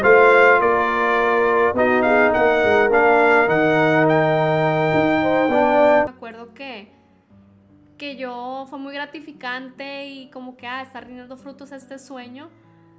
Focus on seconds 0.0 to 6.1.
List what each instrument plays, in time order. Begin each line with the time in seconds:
0.00 tuba A3, trombone F4, horn C5, trumpet F5
0.60 tuba A#3, horn A#4, trumpet D5
1.73 tuba B3, trombone D#4, horn F#4, trumpet D#5
2.02 horn G#4, trumpet F5
2.32 tuba A#3, horn A#4, trumpet F#5
2.64 tuba G#3
2.90 tuba A#3, trombone D4, trumpet F5
3.47 tuba D#3, trombone D#4, trumpet F#5
4.08 trumpet G5
4.94 tuba D#4
5.22 horn C5
5.48 tuba B3, trombone D4, horn D5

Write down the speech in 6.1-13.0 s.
acuerdo que, que yo fue muy gratificante y como que, ah, está rindiendo frutos este sueño.